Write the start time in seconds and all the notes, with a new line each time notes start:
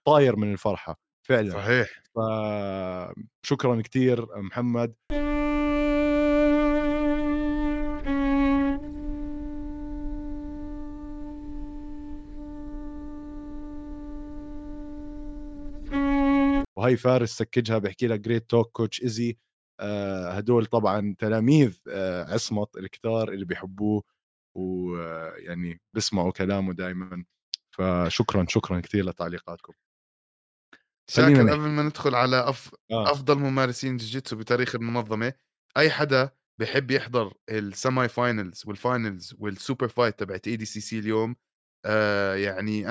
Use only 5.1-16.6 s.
5.10 D4
8.05 C#4
8.77 D4
15.91 C#4